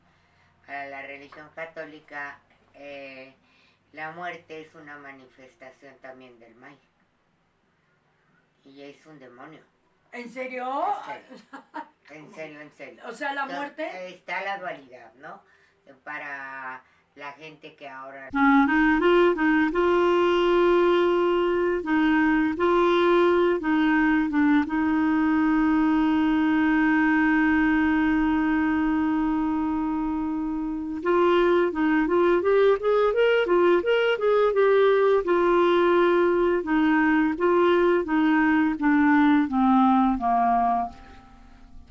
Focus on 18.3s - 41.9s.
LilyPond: \new Staff \with { instrumentName = "clarinet" } { \time 4/4 \tempo 4 = 85 cis'8 dis'8 f'8 dis'8 f'2~ | f'4 dis'4 f'4. dis'8~ | dis'8 d'8 dis'2.~ | dis'1~ |
dis'2 f'4 dis'8 f'8 | g'8 gis'8 ais'8 f'8 ais'8 gis'8 g'4 | f'2 dis'4 f'4 | dis'4 d'4 c'4 ais4 | }